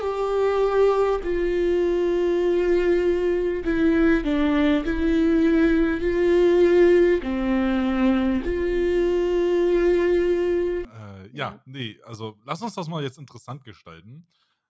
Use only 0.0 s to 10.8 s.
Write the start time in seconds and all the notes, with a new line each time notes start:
0.00 G4
1.23 F4
3.64 E4
4.23 D4
4.84 E4
6.01 F4
7.22 C4
8.44 F4